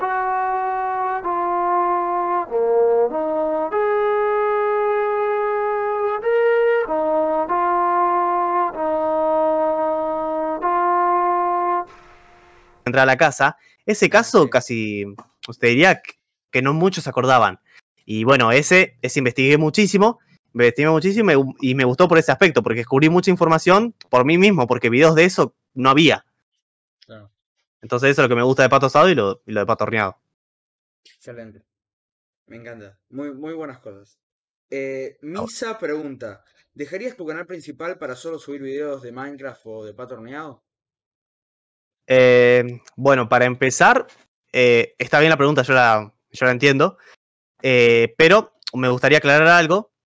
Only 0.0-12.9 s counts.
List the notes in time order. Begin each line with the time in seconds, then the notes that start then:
0.00 F#4
1.23 F4
2.48 A#3
3.09 D#4
3.71 G#4
6.22 A#4
6.87 D#4
7.48 F4
8.74 D#4
10.61 F4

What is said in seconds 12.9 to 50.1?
entrar a la casa. Ese caso casi, usted diría que- no muchos se acordaban. Y bueno, ese, ese investigué muchísimo, investigué muchísimo y me, y me gustó por ese aspecto, porque descubrí mucha información por mí mismo, porque videos de eso no había. Claro, Entonces eso es lo que me gusta de Pato Asado y lo, y lo de Pato Horneado. excelente. Me encanta. Muy, muy buenas cosas. Eh, Misa pregunta, ¿dejarías tu canal principal para solo subir videos de Minecraft o de Pato Horneado? Eh, bueno, para empezar, eh, está bien la pregunta, yo la, yo la entiendo, eh, pero me gustaría aclarar algo,